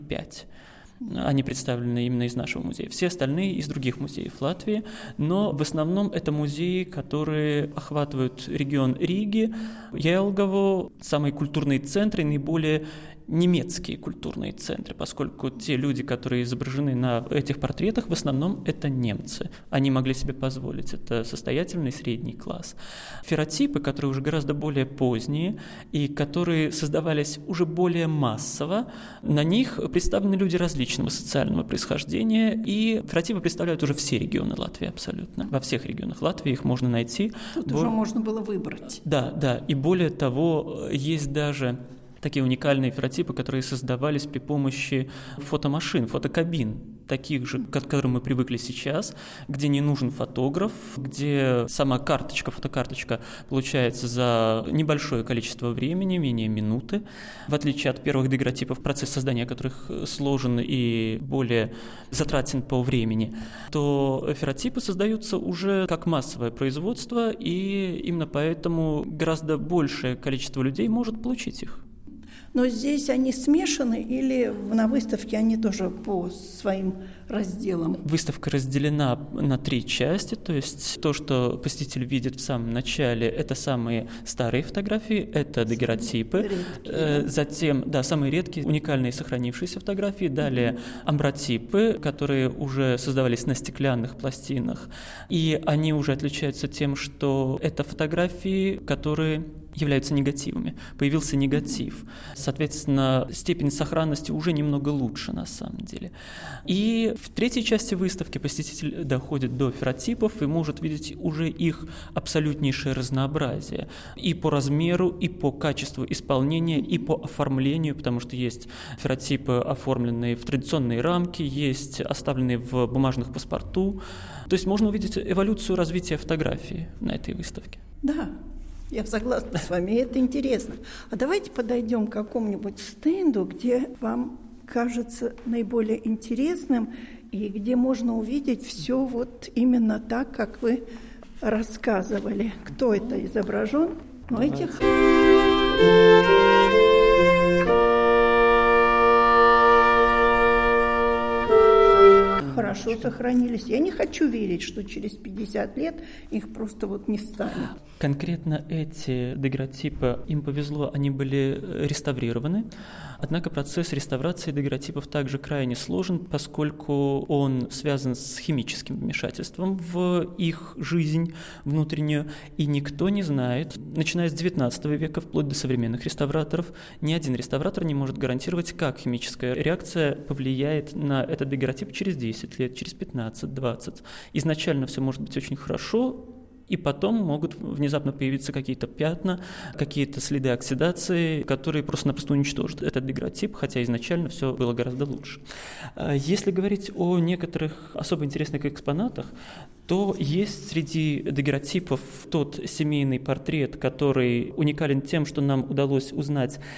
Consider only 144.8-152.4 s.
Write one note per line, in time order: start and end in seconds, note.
144.80 145.74 C4
144.80 145.75 E4
144.80 145.76 G4
144.80 147.64 C5
145.75 146.26 F3
145.75 151.46 F4
145.75 146.23 A4
146.23 146.70 G3
146.23 146.70 A#4
146.70 147.17 A3
146.70 147.66 C5
147.17 147.65 F3
147.65 151.46 A#3
147.65 152.40 A#4
147.65 151.47 D5
151.47 151.93 A3
151.47 152.40 G4
151.47 152.40 E5
151.93 152.40 G3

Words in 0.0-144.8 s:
пять. Они представлены именно из нашего музея. Все остальные из других музеев Латвии, но в основном это музеи, которые охватывают регион Риги, Елгово, самые культурные центры, наиболее немецкие культурные центры, поскольку те люди, которые изображены на этих портретах, в основном это немцы. Они могли себе позволить, это состоятельный средний класс. Феротипы, которые уже гораздо более поздние и которые создавались уже более массово, на них представлены люди различного социального происхождения, и феротипы представляют уже все регионы Латвии абсолютно. Во всех регионах Латвии их можно найти. Тут Бо... уже можно было выбрать. Да, да, и более того, есть даже такие уникальные феротипы, которые создавались при помощи фотомашин, фотокабин, таких же, к которым мы привыкли сейчас, где не нужен фотограф, где сама карточка, фотокарточка получается за небольшое количество времени, менее минуты. В отличие от первых дегротипов, процесс создания которых сложен и более затратен по времени, то феротипы создаются уже как массовое производство, и именно поэтому гораздо большее количество людей может получить их. Но здесь они смешаны или на выставке они тоже по своим разделам? Выставка разделена на три части, то есть то, что посетитель видит в самом начале, это самые старые фотографии, это дагеротипы, редкие, э, затем, да, самые редкие, уникальные сохранившиеся фотографии, далее амбротипы, которые уже создавались на стеклянных пластинах, и они уже отличаются тем, что это фотографии, которые являются негативами. Появился негатив. Соответственно, степень сохранности уже немного лучше на самом деле. И в третьей части выставки посетитель доходит до феротипов и может видеть уже их абсолютнейшее разнообразие. И по размеру, и по качеству исполнения, и по оформлению, потому что есть феротипы, оформленные в традиционные рамки, есть оставленные в бумажных паспорту. То есть можно увидеть эволюцию развития фотографии на этой выставке. Да, я согласна с вами, это интересно. А давайте подойдем к какому-нибудь стенду, где вам кажется наиболее интересным и где можно увидеть все вот именно так, как вы рассказывали. Кто это изображен? Но эти